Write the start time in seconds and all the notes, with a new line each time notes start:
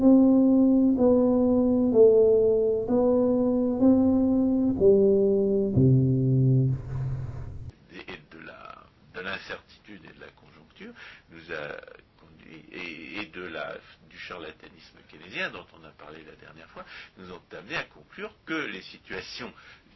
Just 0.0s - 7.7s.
0.00 C4
0.97 B3
1.92 A3
2.87 B3
3.80 C4
4.79 G3
5.75 C3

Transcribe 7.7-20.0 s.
et, de l'incertitude et de la conjoncture nous a et, du charlatanisme keynésien dont on a parlé la dernière fois nous ont amené à conclure que les situations